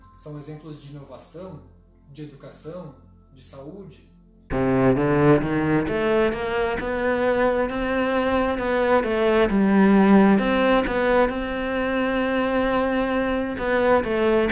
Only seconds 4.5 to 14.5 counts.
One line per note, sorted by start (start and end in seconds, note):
4.51 4.95 C3
4.95 5.41 D3
5.41 5.86 D#3
5.87 6.32 A3
6.32 6.77 A#3
6.80 7.69 B3
7.69 8.58 C4
8.58 9.03 B3
9.03 9.49 A3
9.49 10.38 G3
10.38 10.84 C4
10.86 11.29 B3
11.29 13.56 C4
13.58 14.03 B3
14.03 14.49 A3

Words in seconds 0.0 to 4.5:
são exemplos de inovação, de educação, de saúde,